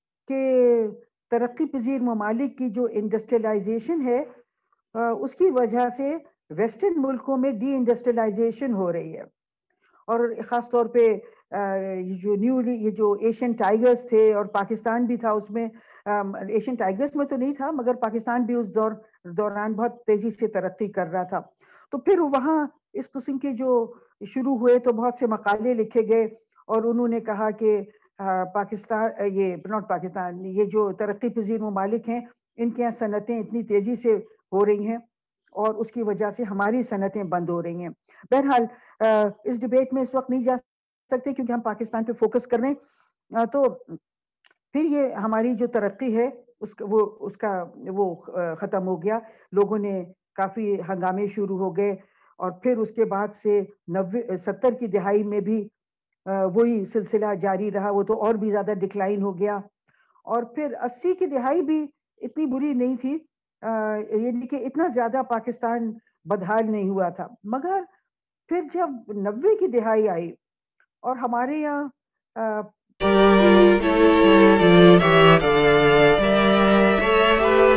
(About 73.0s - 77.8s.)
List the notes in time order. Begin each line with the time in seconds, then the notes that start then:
73.00 G3 G4 A#4 D5
73.39 F4
73.78 A3 E4 A4 C#5
74.23 G3
74.59 F3 F4 D5
74.98 E3 G4 C#5 E5
75.40 D3 A4 D5 F5
76.17 G3 A#4 E5
77.00 A3 A4 C#5
77.38 G4 B4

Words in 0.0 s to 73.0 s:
کہ ترقی پذیر ممالک کی جو انڈسٹریلائزیشن ہے اس کی وجہ سے ویسٹرن ملکوں میں ڈی انڈسٹریلائزیشن ہو رہی ہے۔ اور خاص طور پہ جو نیولی یہ جو ایشین ٹائیگرز تھے اور پاکستان بھی تھا اس میں ایشین ٹائیگرز میں تو نہیں تھا، مگر پاکستان بھی اس دور دوران بہت تیزی سے ترقی کر رہا تھا۔ تو پھر وہاں اس قسم کے جو شروع ہوئے تو بہت سے مقالے لکھے گئے اور انہوں نے کہا کہ پاکستان، یہ ناٹ پاکستان، یہ جو ترقی پذیر ممالک ہیں، ان کے یہاں صنعتیں اتنی تیزی سے ہو رہی ہیں اور اس کی وجہ سے ہماری صنعتیں بند ہو رہی ہیں۔ بہرحال اس ڈبیٹ میں اس وقت نہیں جا سکتے کیونکہ ہم پاکستان پہ فوکس کر رہے ہیں۔ تو پھر یہ ہماری جو ترقی ہے، اس کا، وہ، اس کا، وہ ختم ہو گیا۔ لوگوں نے کافی ہنگامے شروع ہو گئے اور پھر اس کے بعد سے نوے، ستر کی دہائی میں بھی وہی سلسلہ جاری رہا۔ وہ تو اور بھی زیادہ ڈکلائن ہو گیا۔ اور پھر اسی کی دہائی بھی اتنی بری نہیں تھی۔ یعنی کہ اتنا زیادہ پاکستان بدحال نہیں ہوا تھا۔ مگر پھر جب نوے کی دہائی آئی اور ہمارے یہاں